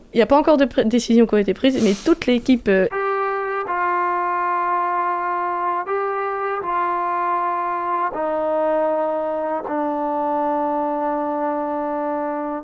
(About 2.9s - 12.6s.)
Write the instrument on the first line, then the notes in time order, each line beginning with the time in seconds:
trombone
2.91 G4
3.67 F4
5.86 G4
6.62 F4
8.13 D#4
9.67 D4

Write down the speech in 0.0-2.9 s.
Il n'y a pas encore de décisions qui ont été prises, mais toute l'équipe euh,